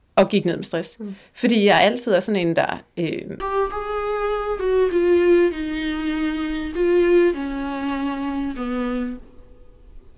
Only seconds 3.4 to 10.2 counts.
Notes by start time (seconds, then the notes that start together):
3.40 G4
3.71 G#4
4.59 F#4
4.91 F4
5.51 D#4
6.74 F4
7.33 C#4
8.56 B3